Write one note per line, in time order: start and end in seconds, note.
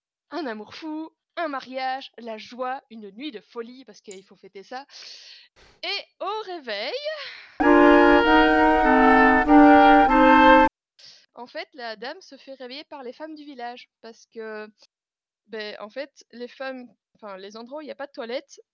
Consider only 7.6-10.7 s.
7.60 8.23 D4
7.60 8.24 F4
7.60 8.84 A#4
7.60 8.21 G#5
8.24 9.45 D#4
8.24 8.82 D#4
8.24 9.46 F#5
8.82 9.43 C4
8.82 9.45 A4
9.45 10.06 D4
9.45 10.07 D4
9.45 10.08 A#4
9.45 10.07 G5
10.06 10.67 C4
10.06 10.68 D#4
10.06 10.68 C5
10.06 10.68 A5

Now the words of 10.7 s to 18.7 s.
en fait, la dame se fait réveiller par les femmes du village, parce que, ben, en fait, les femmes, enfin, les endroits où il n'y a pas de toilette,